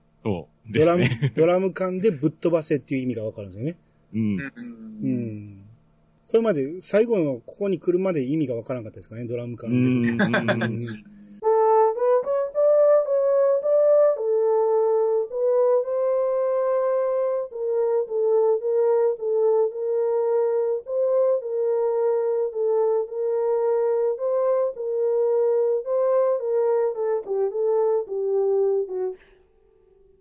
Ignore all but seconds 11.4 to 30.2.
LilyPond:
\new Staff \with { instrumentName = "horn" } { \time 4/4 \tempo 4 = 108 a'4 b'8 cis''8 d''4 cis''4 | d''4 a'2 b'4 | c''2. ais'4 | a'4 ais'4 a'4 ais'4~ |
ais'4 c''4 ais'2 | a'4 ais'2 c''4 | ais'2 c''4 ais'4 | a'8 g'8 a'4 g'4. fis'8 | }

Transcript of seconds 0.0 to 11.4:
そう。ドラムドラム缶でぶっ飛ばせっていう意味がわかるんですよね。うん。うんうん。これまで、最後のここに来るまで意味がわからなかったですかね、ドラム缶で。うん。